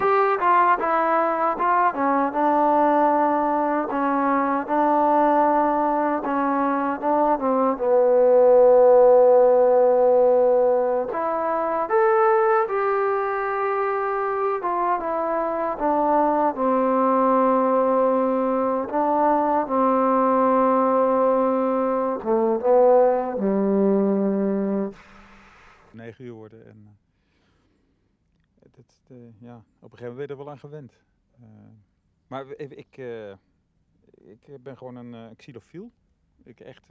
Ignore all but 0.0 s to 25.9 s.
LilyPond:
\new Staff \with { instrumentName = "trombone" } { \time 4/4 \tempo 4 = 77 g'8 f'8 e'4 f'8 cis'8 d'4~ | d'4 cis'4 d'2 | cis'4 d'8 c'8 b2~ | b2~ b16 e'4 a'8.~ |
a'16 g'2~ g'8 f'8 e'8.~ | e'16 d'4 c'2~ c'8.~ | c'16 d'4 c'2~ c'8.~ | c'8 a8 b4 g2 | }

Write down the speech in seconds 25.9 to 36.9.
negen uur worden. En, dat, ja, op een gegeven moment ben je er wel aan gewend. Maar ik, uh, ik ben gewoon een uh, xylofiel. Ik echt,